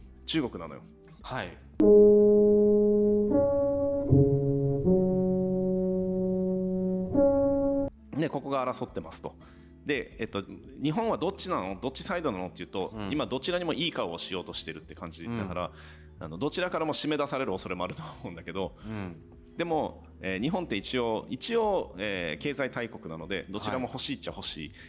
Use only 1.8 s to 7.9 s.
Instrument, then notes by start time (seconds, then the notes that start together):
tuba
1.80 G#3
3.30 C#4
4.10 C#3
4.84 F#3
7.14 C#4